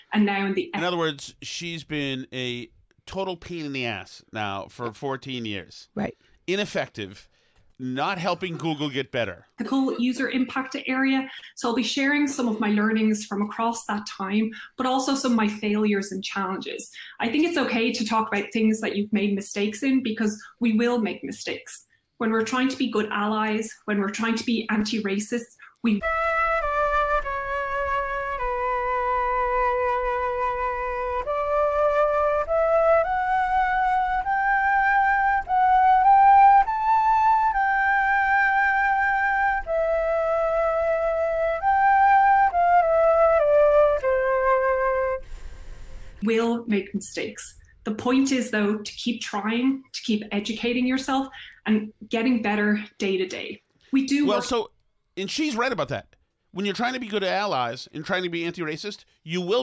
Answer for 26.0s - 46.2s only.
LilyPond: \new Staff \with { instrumentName = "flute" } { \time 4/4 \tempo 4 = 100 e''4 d''4 cis''2 | b'1~ | b'8. d''2 e''4 fis''16~ | fis''4.~ fis''16 g''2 fis''16~ |
fis''8. g''4 a''4. g''8.~ | g''2~ g''8. e''4~ e''16~ | e''2 g''4. f''8 | e''4 d''4 c''2 | }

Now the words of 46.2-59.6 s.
will make mistakes. The point is, though, to keep trying, to keep educating yourself and getting better day to day. We do Well, work so, and she's right about that. When you're trying to be good allies and trying to be anti racist, you will